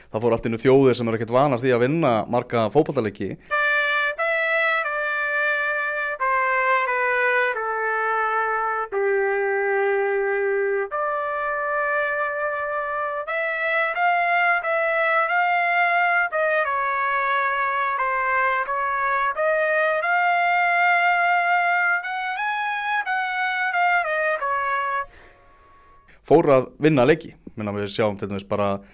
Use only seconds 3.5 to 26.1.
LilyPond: \new Staff \with { instrumentName = "trumpet" } { \time 4/4 \tempo 4 = 89 d''4 e''4 d''2 | c''4 b'4 a'2 | g'2. d''4~ | d''2~ d''8 e''4 f''8~ |
f''8 e''4 f''4. dis''8 cis''8~ | cis''4. c''4 cis''4 dis''8~ | dis''8 f''2. fis''8 | gis''4 fis''4 f''8 dis''8 cis''4 | }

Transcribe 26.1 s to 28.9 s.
fór að vinna leiki. Minna við sjáum til dæmis bara